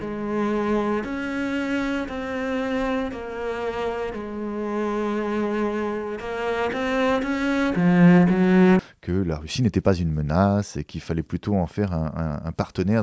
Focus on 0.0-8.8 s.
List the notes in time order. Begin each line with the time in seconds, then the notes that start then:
0.00 G#3
1.03 C#4
2.08 C4
3.11 A#3
4.12 G#3
6.18 A#3
6.72 C4
7.22 C#4
7.75 F3
8.29 F#3